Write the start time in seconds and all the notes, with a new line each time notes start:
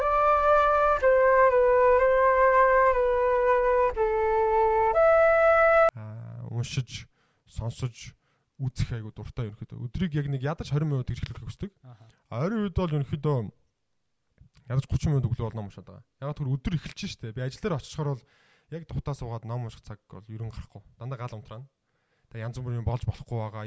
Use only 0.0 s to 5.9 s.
0.00 D5
1.01 C5
1.49 B4
1.98 C5
2.92 B4
3.96 A4
4.93 E5